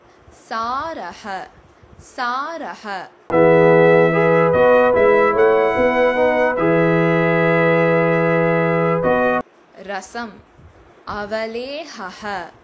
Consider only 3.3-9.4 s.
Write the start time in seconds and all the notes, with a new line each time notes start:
3.30 E3 B3 G#4 E5
4.12 G#4 B4
4.52 B3 F#4 D#5
4.93 G#3 E4 E5
5.32 A3 C#5 F#5
5.74 B3 B4
6.15 D#4
6.56 E3 G#4 E5
9.02 B3 F#4 D#5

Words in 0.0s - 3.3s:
सारः सारः